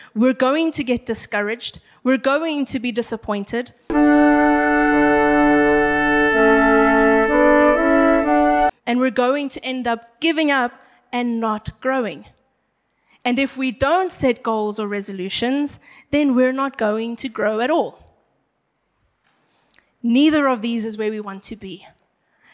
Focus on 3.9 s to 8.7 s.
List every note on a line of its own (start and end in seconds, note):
3.90 4.86 D4
3.90 6.31 D4
3.90 8.69 A4
3.90 6.31 F#5
4.91 6.33 D3
6.31 7.29 A3
6.31 7.26 C#4
6.31 7.27 E5
7.26 7.77 B3
7.26 7.74 D4
7.26 7.76 D5
7.74 8.22 C#4
7.74 8.22 E4
7.74 8.24 E5
8.22 8.69 D4
8.22 8.69 F#5